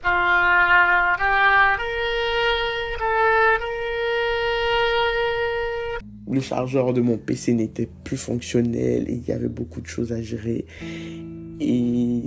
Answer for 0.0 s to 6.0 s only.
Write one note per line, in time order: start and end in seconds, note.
0.03 1.18 F4
1.18 1.78 G4
1.78 2.98 A#4
2.99 3.59 A4
3.59 5.99 A#4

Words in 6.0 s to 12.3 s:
le chargeur de mon PC n'était plus fonctionnel et il y avait beaucoup de choses à gérer. Et